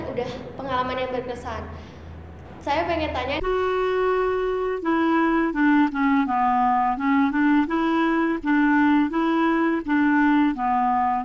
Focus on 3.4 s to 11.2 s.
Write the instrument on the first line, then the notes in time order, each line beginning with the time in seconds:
clarinet
3.41 F#4
4.82 E4
5.53 D4
5.91 C#4
6.26 B3
6.97 C#4
7.31 D4
7.67 E4
8.43 D4
9.10 E4
9.85 D4
10.54 B3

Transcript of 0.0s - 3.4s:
udah pengalaman yang berkesan. Saya pengen tanya